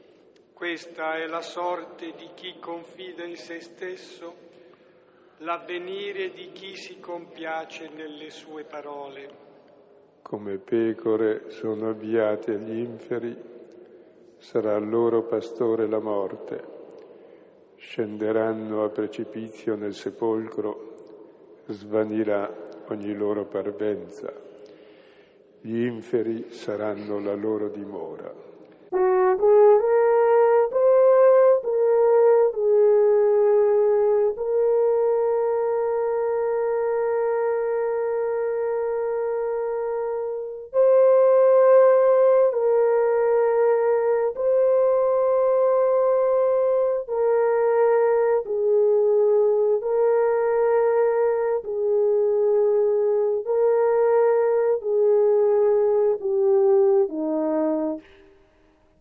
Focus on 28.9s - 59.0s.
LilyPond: \new Staff \with { instrumentName = "horn" } { \time 4/4 \tempo 4 = 66 fis'8 gis'8 ais'4 c''4 ais'4 | gis'2 ais'2~ | ais'1~ | ais'4 c''2 ais'4~ |
ais'4 c''2. | ais'4. gis'4. ais'4~ | ais'4 gis'2 ais'4~ | ais'8 gis'4. g'4 dis'4 | }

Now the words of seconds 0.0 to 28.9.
Questa è la sorte di chi confida in se stesso l'avvenire di chi si compiace nelle sue parole. Come pecore sono avviate agli inferi, sarà loro pastore la morte. Scenderanno a precipizio nel sepolcro, svanirà ogni loro parvenza. Gli inferi saranno la loro dimora.